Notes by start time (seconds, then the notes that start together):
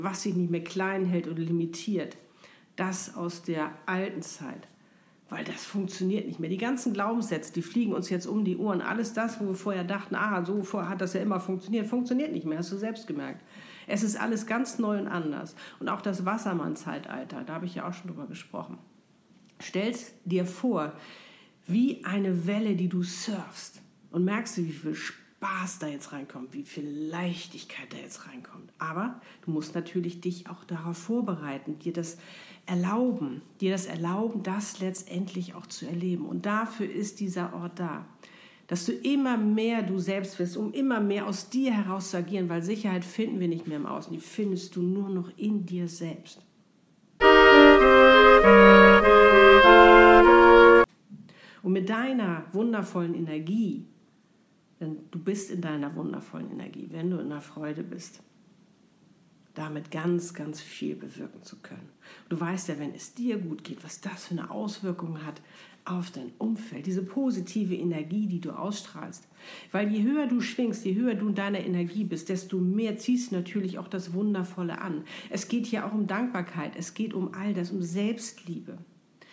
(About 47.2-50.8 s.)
47.20 D#4 G4 A#4 D#5
47.51 D4
47.78 C4 C5
48.12 G#4
48.42 G3 A#4 C#5
49.01 G#3 G#4 C5
49.31 G4
49.62 A3 F4 F5
50.23 A#3 A#4 C#5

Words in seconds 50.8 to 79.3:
Und mit deiner wundervollen Energie, denn du bist in deiner wundervollen Energie, wenn du in der Freude bist, damit ganz, ganz viel bewirken zu können. Du weißt ja, wenn es dir gut geht, was das für eine Auswirkung hat auf dein Umfeld, diese positive Energie, die du ausstrahlst. Weil je höher du schwingst, je höher du in deiner Energie bist, desto mehr ziehst du natürlich auch das Wundervolle an. Es geht hier auch um Dankbarkeit, es geht um all das, um Selbstliebe,